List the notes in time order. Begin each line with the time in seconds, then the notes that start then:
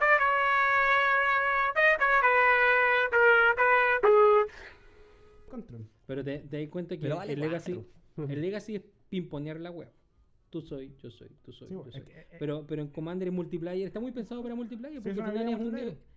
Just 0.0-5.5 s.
0.00 D5
0.18 C#5
1.75 D#5
1.99 C#5
2.22 B4
3.12 A#4
3.57 B4
4.03 G#4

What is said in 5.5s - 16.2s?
Control. Pero te, te das cuenta que Pero vale el, Legacy, el Legacy es pimponear la web. Tú soy, yo soy, tú soy, Sí, yo es soy. que- eh, pero, pero en Commander en multiplayer está muy pensado para multiplayer Sí, porque es al una final es habilidad un, multiplayer.